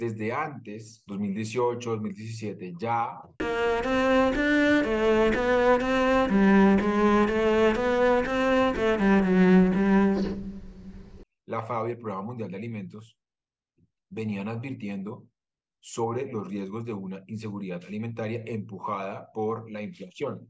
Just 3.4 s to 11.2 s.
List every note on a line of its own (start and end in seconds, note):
3.40 3.83 A#3
3.83 4.32 C4
4.35 4.84 D4
4.84 5.33 A3
5.34 5.80 B3
5.80 6.29 C4
6.29 6.78 G3
6.80 7.28 G#3
7.28 7.75 A3
7.75 8.24 B3
8.25 8.74 C4
8.76 8.99 A3
8.99 9.23 G3
9.23 9.71 F#3
9.75 10.23 G3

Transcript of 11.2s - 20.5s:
la FAO y el Programa Mundial de Alimentos venían advirtiendo sobre los riesgos de una inseguridad alimentaria empujada por la inflación.